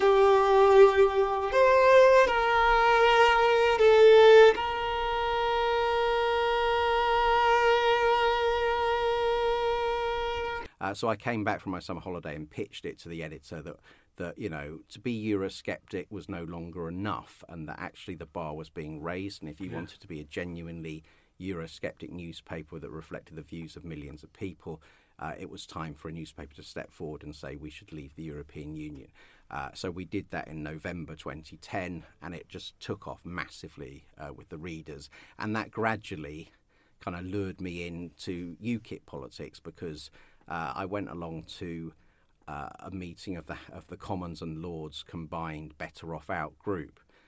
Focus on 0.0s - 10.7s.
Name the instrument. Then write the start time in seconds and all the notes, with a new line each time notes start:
violin
0.00 G4
1.52 C5
2.27 A#4
3.78 A4
4.55 A#4